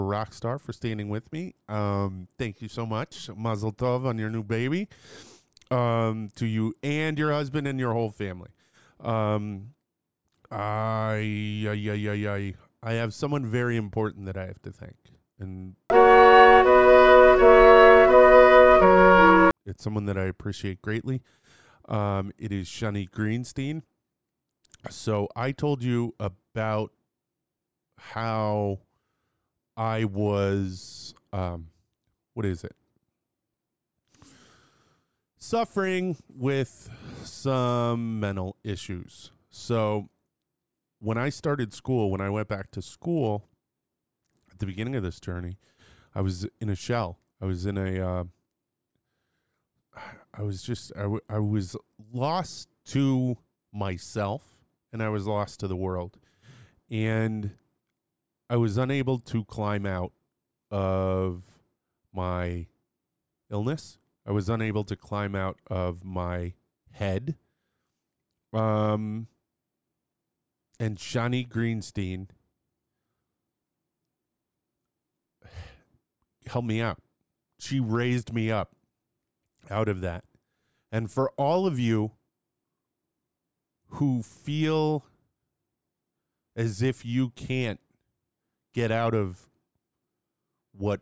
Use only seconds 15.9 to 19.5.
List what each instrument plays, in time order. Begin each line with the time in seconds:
15.90 bassoon A#3, clarinet F#4, oboe C#5, flute F#5
16.63 bassoon B3, oboe B4, flute D#5
17.37 bassoon A#3, oboe C#5, flute E5
18.06 bassoon B3, oboe B4, flute D#5
18.80 bassoon F#3, oboe A#4, flute C#5
19.16 clarinet E4